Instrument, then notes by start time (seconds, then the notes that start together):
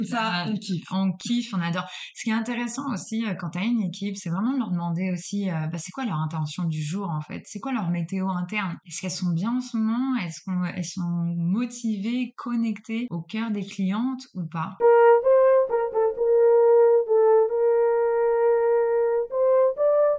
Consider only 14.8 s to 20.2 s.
horn
14.80 A#4
15.22 C5
15.69 A#4
15.92 A4
16.17 A#4
17.06 A4
17.49 A#4
19.30 C5
19.76 D5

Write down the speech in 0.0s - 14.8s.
Ça, on kiffe. On kiffe, on adore. Ce qui est intéressant aussi euh, quand tu as une équipe, c'est vraiment de leur demander aussi, bah, c'est quoi leur intention du jour en fait? C'est quoi leur météo interne? Est-ce qu'elles sont bien en ce moment? Est-ce qu'elles sont motivées, connectées au cœur des clientes ou pas?